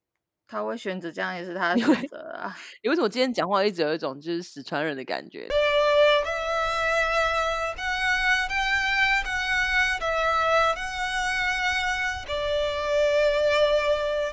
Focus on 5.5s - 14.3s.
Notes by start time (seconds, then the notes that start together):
5.50 D5
6.24 E5
7.77 F#5
8.48 G5
9.25 F#5
10.00 E5
10.75 F#5
12.27 D5